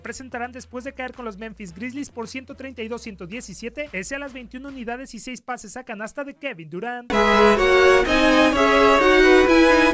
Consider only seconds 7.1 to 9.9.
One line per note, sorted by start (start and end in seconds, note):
7.10 7.57 G#3
7.10 7.56 G#4
7.10 7.57 B4
7.10 7.58 E5
7.56 8.05 A#3
7.56 8.03 F#4
7.56 8.04 C#5
7.56 8.05 F#5
8.05 8.52 C4
8.05 8.54 D#4
8.05 8.51 D#5
8.05 8.54 G#5
8.51 8.98 C#4
8.51 9.00 G#4
8.51 9.22 C#5
8.51 9.00 E5
8.98 9.45 D#4
8.98 9.47 F#4
8.98 9.47 F#5
9.22 9.93 B4
9.47 9.68 E4
9.47 9.93 E4
9.47 9.93 G#5
9.68 9.91 D#4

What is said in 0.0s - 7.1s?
presentarán después de caer con los Memphis Grizzlies por 132-117, pese a las 21 unidades y 6 pases a canasta de Kevin Durant.